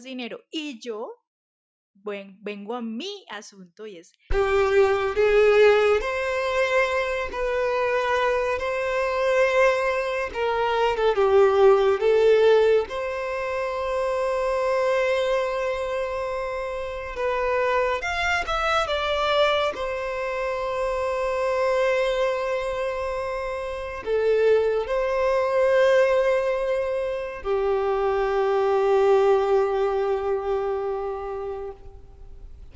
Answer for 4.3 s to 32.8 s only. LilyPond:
\new Staff \with { instrumentName = "violin" } { \time 4/4 \tempo 4 = 70 g'4 gis'4 c''4. b'8~ | b'4 c''2 ais'8. a'16 | g'4 a'4 c''2~ | c''2. b'4 |
f''8 e''8 d''4 c''2~ | c''2. a'4 | c''2. g'4~ | g'1 | }